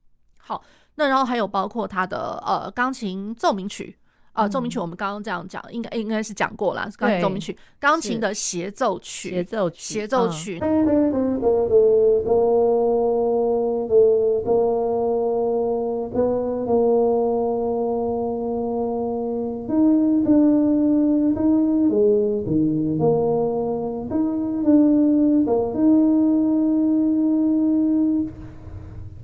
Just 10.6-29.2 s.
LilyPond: \new Staff \with { instrumentName = "tuba" } { \time 4/4 \tempo 4 = 109 dis'8 d'8 c'8 ais8 a4 ais4~ | ais2 a4 ais4~ | ais2 b4 ais4~ | ais1~ |
ais8 dis'4 d'2 dis'8~ | dis'8 gis4 dis4 ais4.~ | ais8 dis'4 d'4. ais8 dis'8~ | dis'1 | }